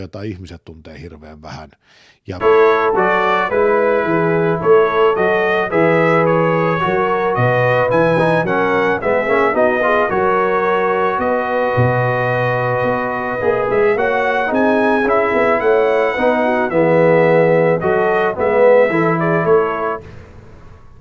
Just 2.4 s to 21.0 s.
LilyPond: <<
  \new Staff \with { instrumentName = "trumpet" } { \time 4/4 \tempo 4 = 109 cis''4 d''4 b'2 | cis''4 dis''4 e''4 cis''4~ | cis''4 dis''4 gis''4 fis''4 | e''4 dis''4 cis''2 |
dis''1~ | dis''8 e''8 fis''4 gis''4 e''4 | fis''2 e''2 | dis''4 e''4. d''8 cis''4 | }
  \new Staff \with { instrumentName = "horn" } { \time 4/4 a'2 b'4 gis'4 | a'2 b'2 | ais'4 b'2 ais'4 | gis'4 fis'8 gis'8 ais'2 |
b'1~ | b'4 cis''4 gis'2 | cis''4 b'8 fis'8 gis'2 | a'4 b'4 a'8 gis'8 a'4 | }
  \new Staff \with { instrumentName = "trombone" } { \time 4/4 e'4 fis'4 e'2~ | e'4 fis'4 gis'2 | fis'2 e'8 dis'8 cis'4 | b8 cis'8 dis'8 f'8 fis'2~ |
fis'1 | gis'4 fis'4 dis'4 e'4~ | e'4 dis'4 b2 | fis'4 b4 e'2 | }
  \new Staff \with { instrumentName = "tuba" } { \time 4/4 a4 fis4 gis4 e4 | a4 fis4 e2 | fis4 b,4 e4 fis4 | gis8 ais8 b4 fis2 |
b4 b,2 b4 | ais8 gis8 ais4 c'4 cis'8 b8 | a4 b4 e2 | fis4 gis4 e4 a4 | }
>>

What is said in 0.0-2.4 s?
jota ihmiset tuntee hirveän vähän ja